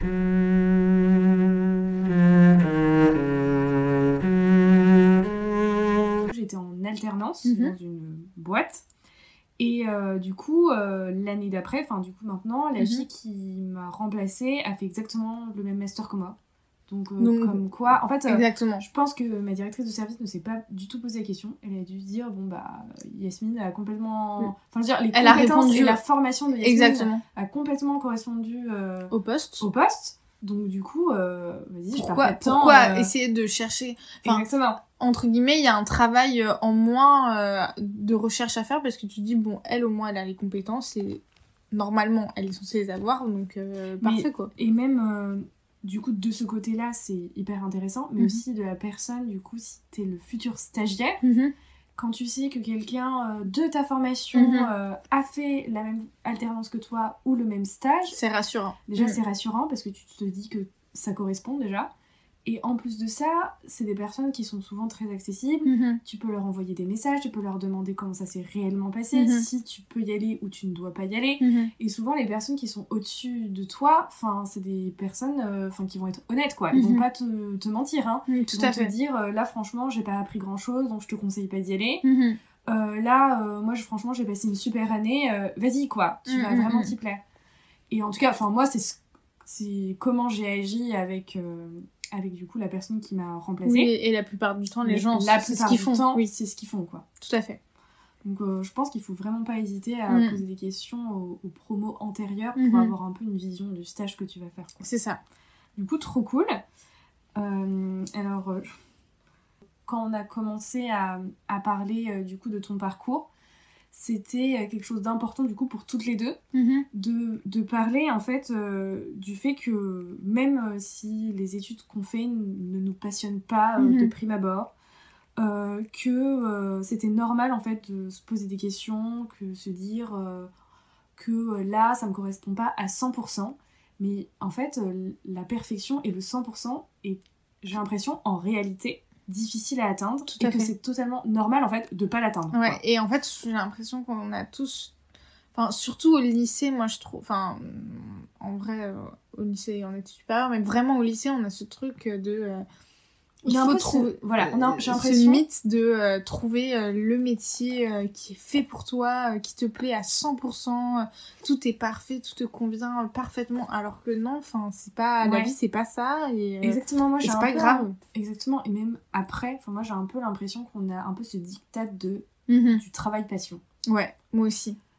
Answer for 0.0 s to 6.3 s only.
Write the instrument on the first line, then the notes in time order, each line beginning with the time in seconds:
cello
0.02 F#3
2.09 F3
2.63 D#3
3.15 C#3
4.22 F#3
5.23 G#3